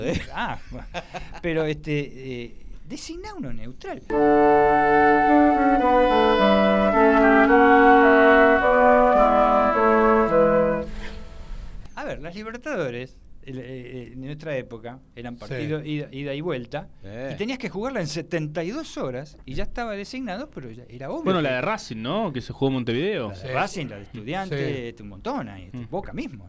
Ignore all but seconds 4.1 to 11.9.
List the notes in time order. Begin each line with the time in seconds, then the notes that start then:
4.10 D3 D4 A4 F#5
5.27 D4
5.54 C#4
5.79 B3 B4
6.09 A3
6.36 G3 E5
6.92 A3 C#4 A4
7.21 G4
7.47 A#3 F#4 F#5
8.03 E5
8.60 B3 D5
9.13 G#3 E4
9.72 A3 C#5
10.26 E3 G#3 B4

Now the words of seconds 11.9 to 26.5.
A ver, las Libertadores. El- eh, En nuestra época eran partidos ida, ida y vuelta Eh. y tenías que jugarla en 72 horas y ya estaba designado, pero ya era obvio. Bueno, la de Racing, ¿no? Que se jugó en Montevideo. la de Sí. Racing, la de Estudiantes, Sí. este, un montón ahí. este, Mm. Boca mismo.